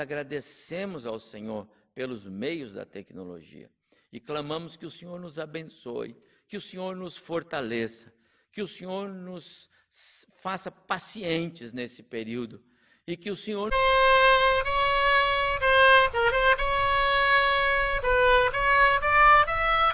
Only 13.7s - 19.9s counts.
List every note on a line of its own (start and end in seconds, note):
13.70 14.64 C5
14.64 15.60 C#5
15.60 16.08 C5
16.13 16.31 A#4
16.31 16.55 C5
16.57 18.01 C#5
18.02 18.50 B4
18.52 19.00 C#5
19.01 19.46 D5
19.46 19.94 E5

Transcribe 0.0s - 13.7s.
agradecemos ao Senhor pelos meios da tecnologia e clamamos que o Senhor nos abençoe, que o Senhor nos fortaleça, que o Senhor nos faça pacientes nesse período e que o Senhor